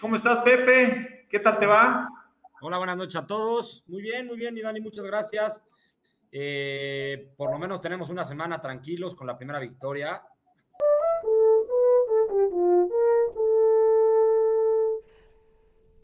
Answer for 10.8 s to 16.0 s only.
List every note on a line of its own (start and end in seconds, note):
10.80 11.00 D5
11.00 11.21 E5
11.23 11.65 A4
11.68 12.07 B4
12.07 12.28 A4
12.29 12.50 G4
12.51 12.90 F4
12.90 13.32 A#4
13.35 15.03 A4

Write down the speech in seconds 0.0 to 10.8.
¿Cómo estás, Pepe? ¿Qué tal te va? Hola, buenas noches a todos. Muy bien, muy bien, y Dani, muchas gracias. Eh, por lo menos tenemos una semana tranquilos con la primera victoria.